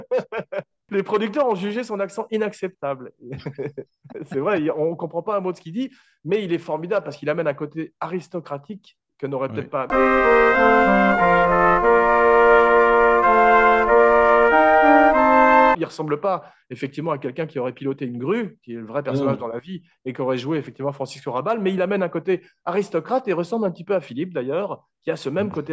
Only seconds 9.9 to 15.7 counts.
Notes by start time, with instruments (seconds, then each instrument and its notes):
9.90 bassoon C4, trombone G4, trumpet C5, flute D#5
10.22 bassoon A#3
10.54 bassoon A3, trombone C4, flute F5
10.85 bassoon G3
11.18 bassoon F3, trombone F4, trumpet A#4
11.47 trumpet A4, flute D#5
11.81 bassoon A#3, trumpet A#4, flute D5
13.21 bassoon A3, trumpet C5, flute F5
13.86 bassoon A#3, trumpet A#4, flute D5
14.50 trombone D#4, bassoon D#4, flute G5
14.81 bassoon D4
15.12 bassoon C4, trumpet C5, flute A5